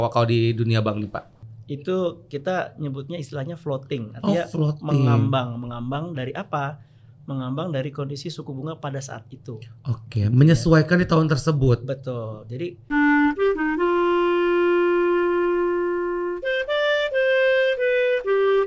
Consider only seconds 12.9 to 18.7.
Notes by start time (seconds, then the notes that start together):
12.90 D4
13.36 G4
13.55 D#4
13.77 F4
16.42 C5
16.67 D5
17.11 C5
17.77 B4
18.24 G4